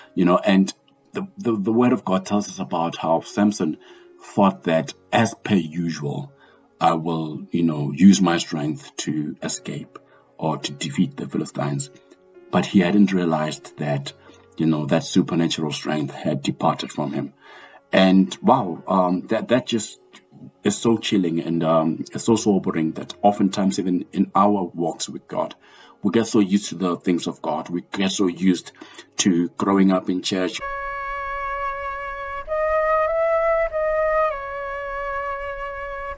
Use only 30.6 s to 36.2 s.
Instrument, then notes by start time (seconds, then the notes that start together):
flute
30.60 C#5
32.47 D#5
33.07 E5
33.70 D#5
34.30 C#5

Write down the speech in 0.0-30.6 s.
You know, and the, the, the word of God tells us about how Samson thought that as per usual, I will, you know, use my strength to escape or to defeat the Philistines. But he hadn't realized that, you know, that supernatural strength had departed from him. And wow, um, that, that just is so chilling and um, it's so sobering that oftentimes even in our walks with God, we get so used to the things of God. We get so used to growing up in church.